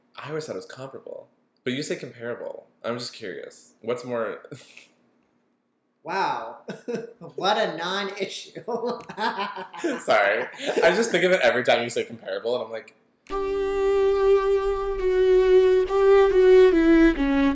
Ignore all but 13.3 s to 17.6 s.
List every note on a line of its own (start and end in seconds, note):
13.30 14.98 G4
14.98 15.84 F#4
15.88 16.31 G4
16.31 16.72 F#4
16.72 17.15 E4
17.16 17.55 C#4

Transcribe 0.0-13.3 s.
I always thought it was comparable, but you say comparable. I'm just curious. What's more? Wow, what a non-issue. Sorry, I just think of it every time you say comparable, and I'm like,